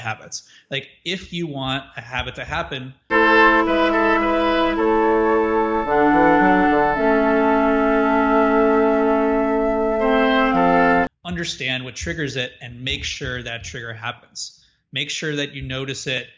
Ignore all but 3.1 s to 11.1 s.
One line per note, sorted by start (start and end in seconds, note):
3.10 3.65 A3
3.10 5.85 E4
3.10 3.63 A4
3.10 3.65 C5
3.66 4.77 G#3
3.66 3.92 B4
3.66 4.76 E5
3.92 4.19 A4
4.21 4.76 B4
4.76 5.84 A3
4.76 9.99 A4
4.76 5.85 C#5
5.84 6.11 D3
5.84 6.94 D4
5.84 6.94 F#5
6.11 6.39 E3
6.39 6.67 F#3
6.70 6.97 D3
6.94 10.52 A3
6.94 9.97 C#4
6.94 10.50 E5
9.99 11.07 C4
9.99 10.54 C5
10.50 11.07 F3
10.50 11.07 A4
10.50 11.06 F5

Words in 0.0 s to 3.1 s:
habits. Like if you want a habit to happen,